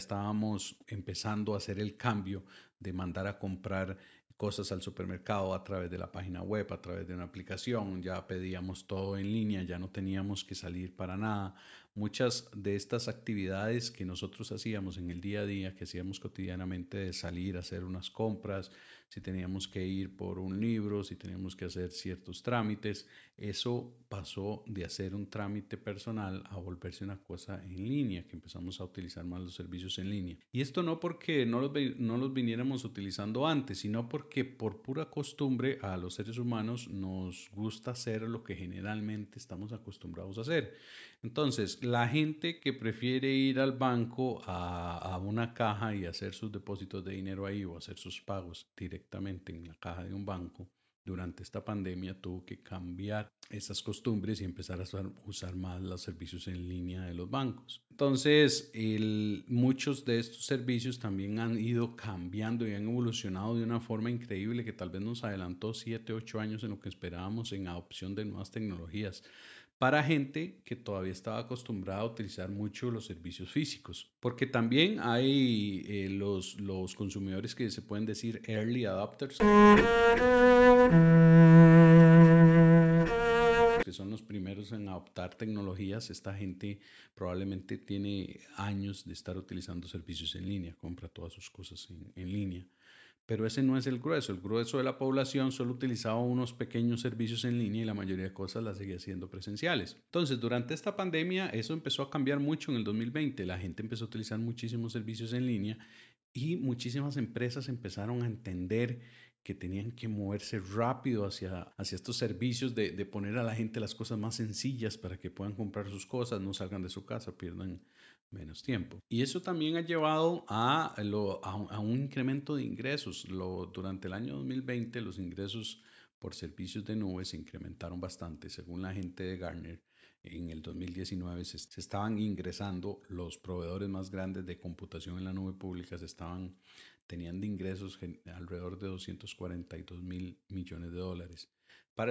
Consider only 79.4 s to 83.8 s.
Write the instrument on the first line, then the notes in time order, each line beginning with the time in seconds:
cello
79.40 G#3
79.80 A#3
80.18 B3
80.90 E3
83.06 A#3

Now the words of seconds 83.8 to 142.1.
que son los primeros en adoptar tecnologías. Esta gente probablemente tiene años de estar utilizando servicios en línea, compra todas sus cosas en, en línea. Pero ese no es el grueso. El grueso de la población solo utilizaba unos pequeños servicios en línea y la mayoría de cosas las seguía haciendo presenciales. Entonces, durante esta pandemia, eso empezó a cambiar mucho en el 2020. La gente empezó a utilizar muchísimos servicios en línea y muchísimas empresas empezaron a entender que tenían que moverse rápido hacia, hacia estos servicios de, de, poner a la gente las cosas más sencillas para que puedan comprar sus cosas, no salgan de su casa, pierdan menos tiempo. Y eso también ha llevado a, a, un incremento de ingresos. Durante el año 2020 los ingresos por servicios de nube se incrementaron bastante. Según la gente de Gartner, en el 2019 se, se, estaban ingresando los proveedores más grandes de computación en la nube pública, se estaban tenían de ingresos alrededor de 242 mil millones de dólares. Para